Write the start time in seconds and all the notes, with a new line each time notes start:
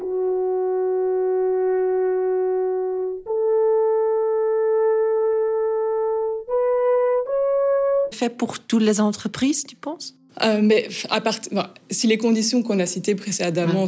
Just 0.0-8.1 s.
0.00 F#4
3.25 A4
6.48 B4
7.26 C#5